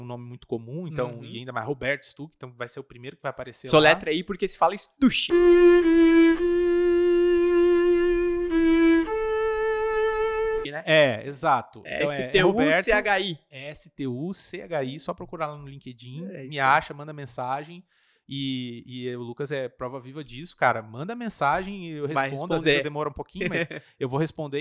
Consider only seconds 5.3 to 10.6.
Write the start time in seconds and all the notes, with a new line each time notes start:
5.30 F4
5.82 E4
6.37 F4
8.50 E4
9.06 A4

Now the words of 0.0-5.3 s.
nome muito comum, então, uhum. e ainda mais Roberto Stuck, então vai ser o primeiro que vai aparecer Soletra lá. aí, porque se fala Stush,